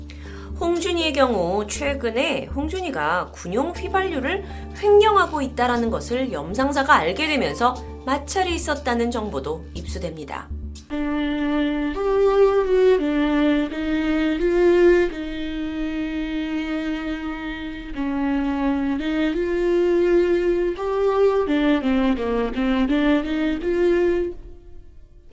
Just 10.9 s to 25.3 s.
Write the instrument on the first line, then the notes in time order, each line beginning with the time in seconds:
viola
10.90 D4
11.94 G4
12.65 F#4
12.99 D4
13.71 D#4
14.39 F4
15.10 D#4
17.94 C#4
19.00 D#4
19.34 F4
20.76 G4
21.47 D4
21.81 C4
22.17 A#3
22.54 C4
22.88 D4
23.23 D#4
23.62 F4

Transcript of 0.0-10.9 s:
홍준이의 경우 최근에 홍준이가 군용 휘발유를 횡령하고 있다라는 것을 염상사가 알게 되면서 마찰이 있었다는 정보도 입수됩니다.